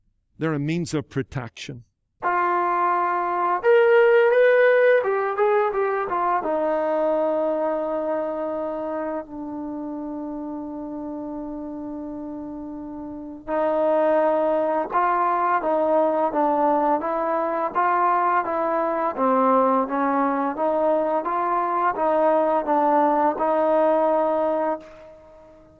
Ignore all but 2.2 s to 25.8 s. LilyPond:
\new Staff \with { instrumentName = "trombone" } { \time 4/4 \tempo 4 = 85 f'2 ais'4 b'4 | g'8 gis'8 g'8 f'8 dis'2~ | dis'2 d'2~ | d'1 |
dis'2 f'4 dis'4 | d'4 e'4 f'4 e'4 | c'4 cis'4 dis'4 f'4 | dis'4 d'4 dis'2 | }